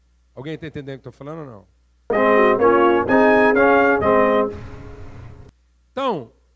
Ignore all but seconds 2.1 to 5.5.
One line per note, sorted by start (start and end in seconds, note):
2.10 2.57 G#3
2.10 2.60 C4
2.10 2.36 G#4
2.10 2.58 D#5
2.36 2.60 F#4
2.58 3.05 A#3
2.58 3.07 C#4
2.58 3.06 F4
2.58 3.06 C#5
3.06 3.53 C4
3.06 3.55 D#4
3.06 4.48 G#4
3.06 3.54 G#5
3.53 4.00 C#4
3.53 4.02 C#4
3.53 4.00 F5
4.00 4.48 G#3
4.00 4.49 C4
4.00 4.48 D#5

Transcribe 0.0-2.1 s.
Alguém está entendendo o que estou falando ou não?